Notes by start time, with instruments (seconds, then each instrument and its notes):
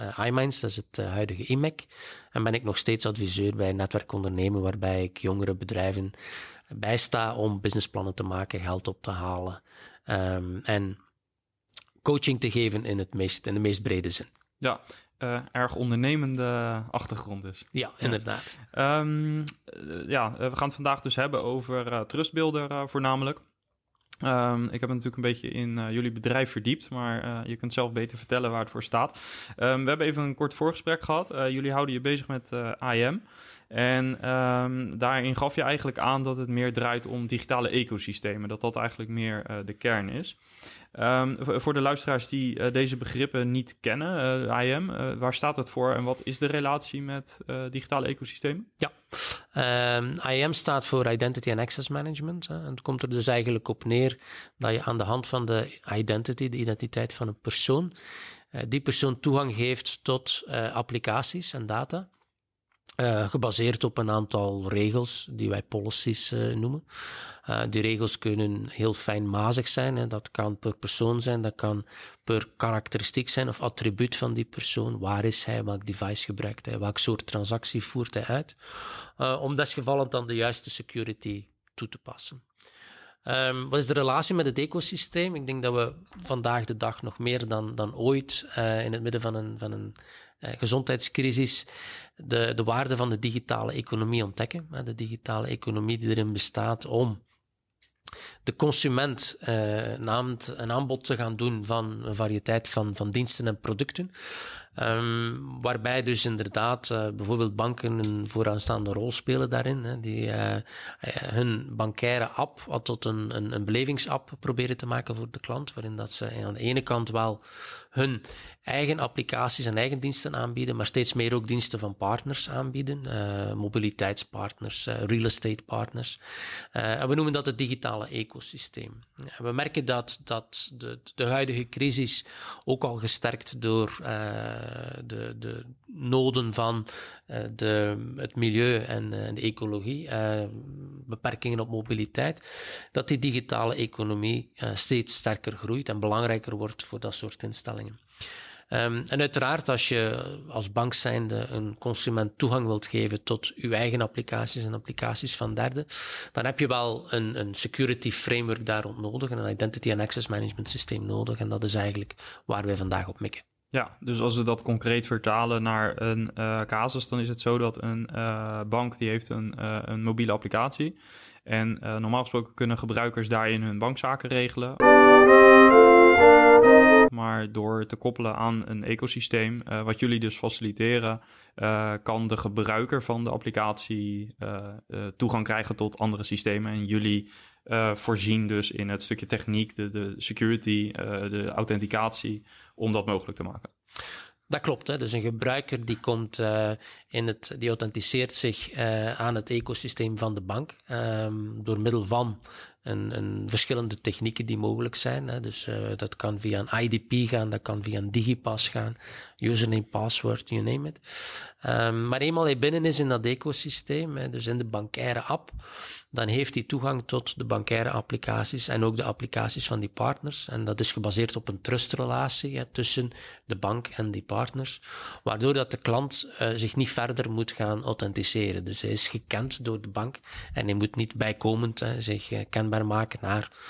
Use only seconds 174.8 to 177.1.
174.80 tuba B3, trombone D4, horn G4, trumpet D5
175.25 tuba C4, trombone C4, trumpet D#5
175.70 tuba A3, horn F4, trumpet F5
176.16 tuba A#3, trombone D4, horn A#4
176.62 tuba C4, trombone D#4, trumpet D#5
176.88 horn A4